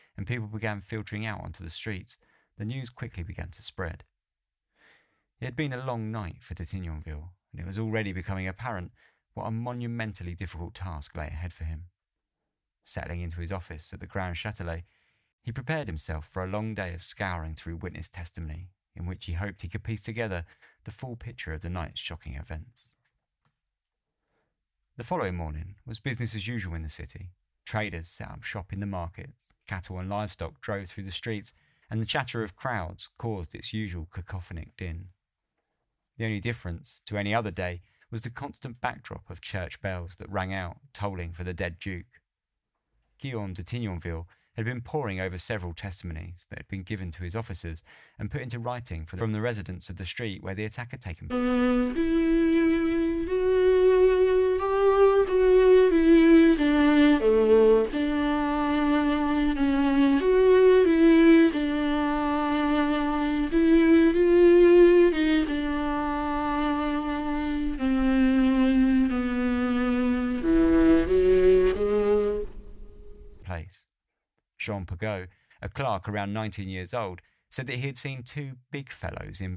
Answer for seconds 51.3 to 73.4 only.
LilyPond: \new Staff \with { instrumentName = "viola" } { \time 4/4 \tempo 4 = 91 b4 e'2 fis'4~ | fis'4 g'4 fis'4 e'4 | d'4 a4 d'2~ | d'8 cis'4 fis'4 e'4 d'8~ |
d'2~ d'8 e'4 f'8~ | f'4 dis'8 d'2~ d'8~ | d'4 c'2 b4~ | b4 e4 fis4 gis4 | }